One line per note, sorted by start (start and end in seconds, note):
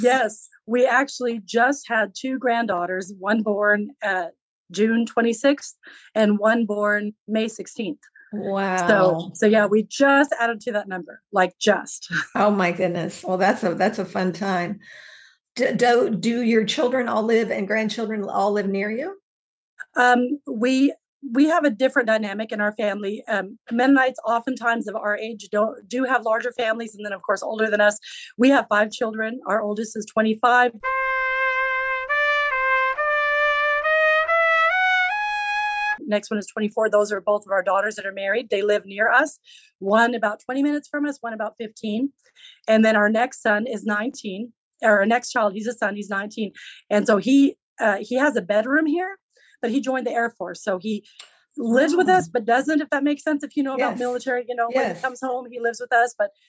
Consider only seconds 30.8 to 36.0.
30.83 32.08 C5
32.08 32.51 D5
32.51 32.94 C5
32.96 33.82 D5
33.82 34.25 D#5
34.27 34.70 E5
34.70 35.09 F#5
35.09 35.95 G#5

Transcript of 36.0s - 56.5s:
Next one is 24. Those are both of our daughters that are married. They live near us. One about 20 minutes from us. One about 15. And then our next son is 19. Or our next child, he's a son. He's 19, and so he uh, he has a bedroom here, but he joined the Air Force, so he lives with us, oh. but doesn't, if that makes sense. If you know yes. about military, you know, yes. when he comes home, he lives with us, but